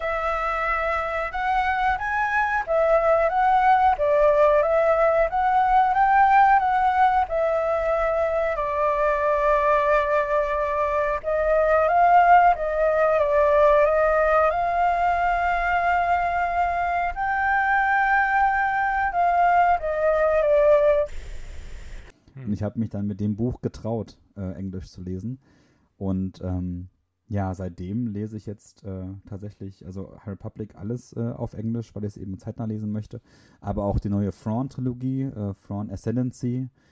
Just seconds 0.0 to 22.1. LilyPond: \new Staff \with { instrumentName = "flute" } { \time 4/4 \tempo 4 = 91 e''2 fis''4 gis''4 | e''4 fis''4 d''4 e''4 | fis''4 g''4 fis''4 e''4~ | e''4 d''2.~ |
d''4 dis''4 f''4 dis''4 | d''4 dis''4 f''2~ | f''2 g''2~ | g''4 f''4 dis''4 d''4 | }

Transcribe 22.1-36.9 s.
Hm. Und ich habe mich dann mit dem Buch getraut, äh, Englisch zu lesen. Und ähm, ja, seitdem lese ich jetzt äh, tatsächlich, also Harry Republic alles äh, auf Englisch, weil ich es eben zeitnah lesen möchte. Aber auch die neue Thrawn-Trilogie, äh, Thrawn Ascendancy,